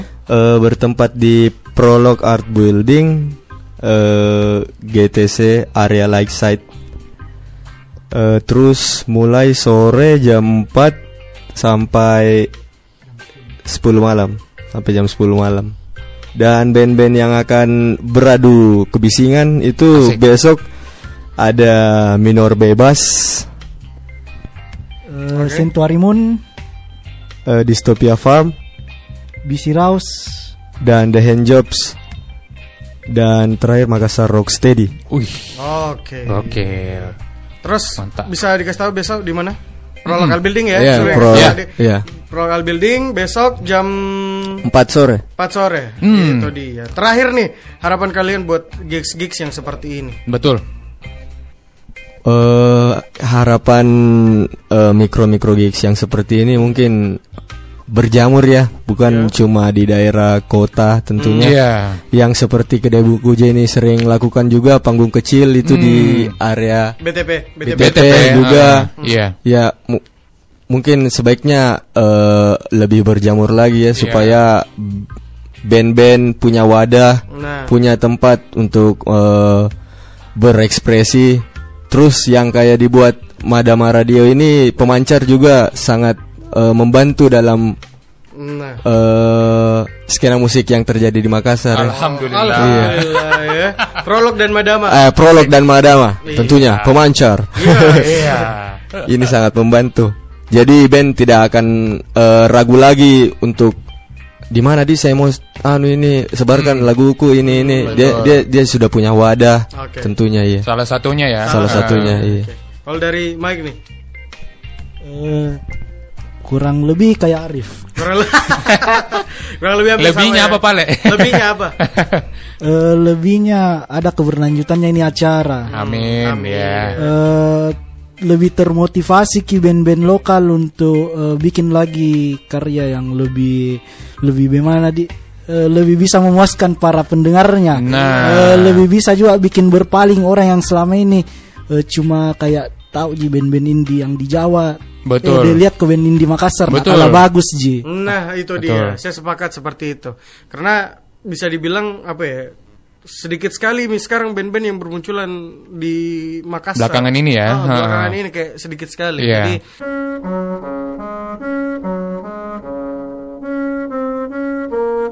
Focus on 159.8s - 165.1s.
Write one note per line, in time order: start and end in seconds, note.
159.80 160.19 C#4
160.23 160.60 F#3
160.60 160.97 C#3
160.97 161.37 G#3
161.39 161.79 C#4
161.82 162.22 F#3
162.22 162.60 G#3
162.60 163.40 C#3
163.40 163.89 C#4
163.89 164.29 C4
164.29 164.69 C#4
164.70 165.10 A#3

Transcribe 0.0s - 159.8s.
eh, bertempat di Prolog Art Building eh, GTC area Lakeside. Eh, terus mulai sore jam 4 sampai 10 malam sampai jam 10 malam. Dan band-band yang akan beradu kebisingan itu Asik. besok ada Minor Bebas, Eh, Sanctuary Moon, eh, Dystopia Farm, BC Rouse, dan The Handjobs dan terakhir Makassar Rocksteady. Wih, Oke. oke. Terus Mantap. bisa dikasih tahu besok di mana? Pro Local Building ya. Iya, Sudah- Pro, sudah Iya. di- iya. Pro Local Building besok jam 4 sore. 4 sore. Hmm. Itu dia. Terakhir nih, harapan kalian buat gigs-gigs yang seperti ini. Betul. Eh harapan eh, mikro-mikro gigs yang seperti ini mungkin berjamur ya, bukan cuma di daerah kota tentunya. Iya. Yang seperti kedai buku J ini sering lakukan juga panggung kecil itu di area BTP, BTP. BTP juga. ah, Iya. ya mu- mungkin sebaiknya eh, lebih berjamur lagi ya supaya band-band punya wadah, Nah. punya tempat untuk eh, berekspresi. Terus yang kayak dibuat Madama Radio ini pemancar juga sangat eh, membantu dalam Nah. eh, skena musik yang terjadi di Makassar. ya. Alhamdulillah. Alhamdulillah ya. Prolog dan Madama. Eh, prolog dan Madama Iya. tentunya pemancar. Iya. ini sangat membantu. Jadi band tidak akan eh, ragu lagi untuk di mana di saya mau anu ini sebarkan laguku ini ini dia dia dia sudah punya wadah Oke. tentunya iya Salah satunya ya. salah satunya iya Oke. Kalau dari Mike nih. Eh, kurang lebih kayak Arif. Kurang, le- kurang lebih hampir Lebihnya sama apa, ya. Pale? Lebihnya apa? Eh, lebihnya ada keberlanjutannya ini acara. Amin, Amin. ya. Eh, lebih termotivasi ki band-band lokal untuk eh, bikin lagi karya yang lebih lebih bagaimana di eh, lebih bisa memuaskan para pendengarnya. Nah. Eh, lebih bisa juga bikin berpaling orang yang selama ini eh, cuma kayak tahu di band-band indie yang di Jawa. Betul. Eh, dia lihat ke band indie Makassar, nah, Betul. kalah bagus ji. Nah, itu dia. Saya sepakat seperti itu. Karena bisa dibilang apa ya? Sedikit sekali nih sekarang band-band yang bermunculan di Makassar. Belakangan ini ya. Ah, belakangan Ha. ini kayak sedikit sekali. Iya.